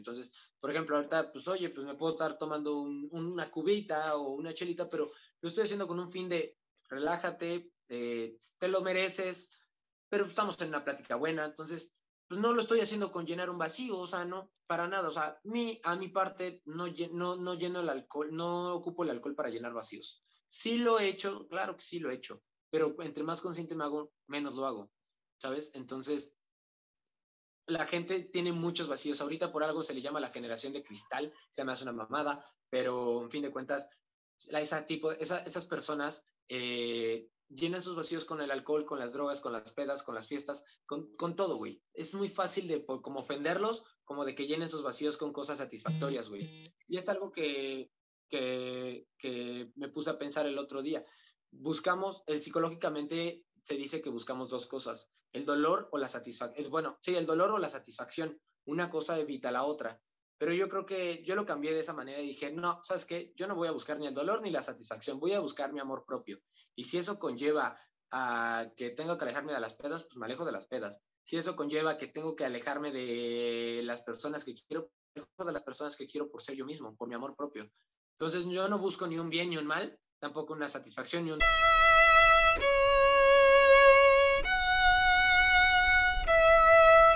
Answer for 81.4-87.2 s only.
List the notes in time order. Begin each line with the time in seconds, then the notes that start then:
81.40 E5
82.61 C#5
84.44 F#5
86.27 E5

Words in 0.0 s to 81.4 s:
Entonces, por ejemplo, ahorita, pues oye, pues me puedo estar tomando una cubita o una chelita, pero lo estoy haciendo con un fin de relájate, eh, te lo mereces, pero estamos en una plática buena, entonces, pues no lo estoy haciendo con llenar un vacío, o sea, no, para nada, o sea, mi, a mi parte no, no, no lleno el alcohol, no ocupo el alcohol para llenar vacíos. Sí lo he hecho, claro que sí lo he hecho, pero entre más consciente me hago, menos lo hago, ¿sabes? Entonces, la gente tiene muchos vacíos. Ahorita por algo se le llama la generación de cristal, se me hace una mamada, pero en fin de cuentas, esa tipo, esas personas eh, llenan sus vacíos con el alcohol, con las drogas, con las pedas, con las fiestas, con, todo, güey. Es muy fácil de como ofenderlos, como de que llenen sus vacíos con cosas satisfactorias, güey. Y es algo que, que, que me puse a pensar el otro día. Buscamos, el psicológicamente se dice que buscamos dos cosas, el dolor o la satisfacción. Bueno, sí, el dolor o la satisfacción. Una cosa evita la otra. Pero yo creo que yo lo cambié de esa manera y dije, no, ¿sabes qué? Yo no voy a buscar ni el dolor ni la satisfacción, voy a buscar mi amor propio. Y si eso conlleva a que tengo que alejarme de las pedas, pues me alejo de las pedas. Si eso conlleva que tengo que alejarme de las personas que quiero, de las personas que quiero por ser yo mismo, por mi amor propio. Entonces yo no busco ni un bien ni un mal, tampoco una satisfacción ni un